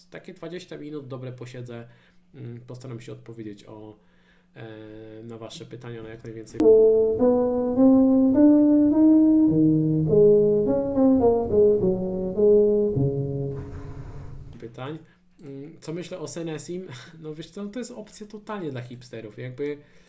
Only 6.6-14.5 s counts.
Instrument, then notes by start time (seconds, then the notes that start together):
tuba
6.60 A3
7.18 B3
7.76 C4
8.34 D4
8.91 D#4
9.48 D#3
10.09 G#3
10.66 C#4
10.94 C4
11.19 A#3
11.50 G#3
11.81 F#3
12.35 G#3
12.95 C#3